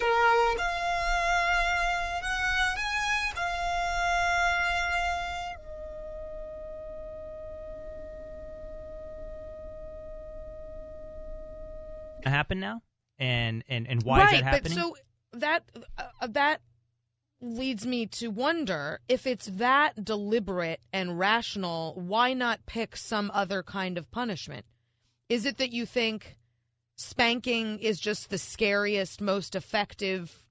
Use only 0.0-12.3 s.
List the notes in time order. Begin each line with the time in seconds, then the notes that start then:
0.00 A#4
0.58 F5
2.21 F#5
2.76 G#5
3.35 F5
5.55 D#5